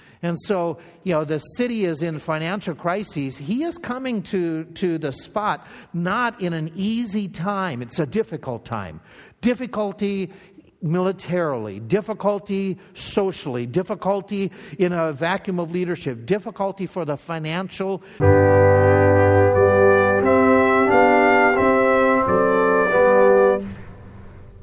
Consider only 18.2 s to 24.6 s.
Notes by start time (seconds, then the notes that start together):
18.20 G2 B3 D4 G4
19.53 G3 G4 D5
20.21 C4 E5
20.85 B3 D4 F5
21.55 C4 E5
22.26 F#3 A4 D5
22.90 G3 B3 G4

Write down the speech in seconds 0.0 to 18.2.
And so, you know, the city is in financial crises. He is coming to, to the spot not in an easy time, it's a difficult time. Difficulty militarily, difficulty socially, difficulty in a vacuum of leadership, difficulty for the financial